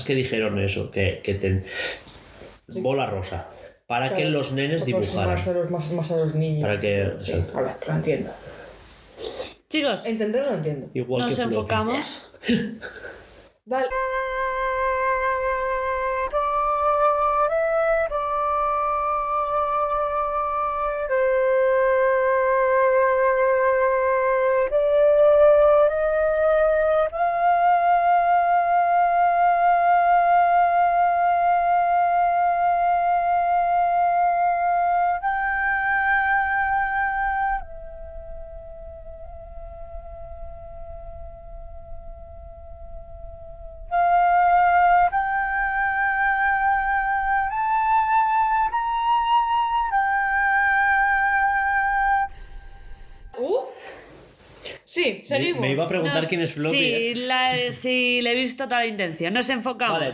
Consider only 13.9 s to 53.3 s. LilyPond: \new Staff \with { instrumentName = "flute" } { \time 4/4 \tempo 4 = 50 c''2 d''4 e''8 d''8~ | d''2 c''2~ | c''4 d''4 dis''4 f''4~ | f''1~ |
f''4.~ f''16 g''2 e''16~ | e''1~ | e''4 f''4 g''2 | a''4 ais''4 g''2 | }